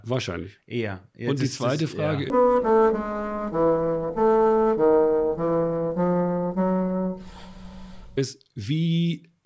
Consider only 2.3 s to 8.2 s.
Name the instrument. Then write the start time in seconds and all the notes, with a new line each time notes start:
bassoon
2.30 B3
2.63 A3
2.92 G#3
3.51 E3
4.15 A3
4.76 D#3
5.36 E3
5.94 F3
6.55 F#3